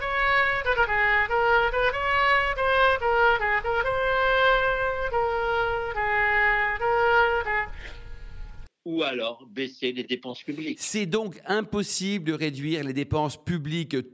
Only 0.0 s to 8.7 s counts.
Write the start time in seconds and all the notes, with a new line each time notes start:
0.00 C#5
0.64 B4
0.75 A#4
0.87 G#4
1.29 A#4
1.72 B4
1.92 C#5
2.56 C5
3.00 A#4
3.39 G#4
3.64 A#4
3.84 C5
5.11 A#4
5.95 G#4
6.80 A#4
7.45 G#4